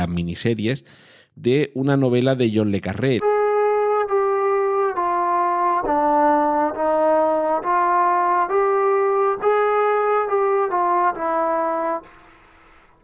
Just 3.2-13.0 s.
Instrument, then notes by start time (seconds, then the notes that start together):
trombone
3.20 G#4
4.08 G4
4.95 F4
5.85 D4
6.74 D#4
7.62 F4
8.49 G4
9.42 G#4
10.28 G4
10.70 F4
11.15 E4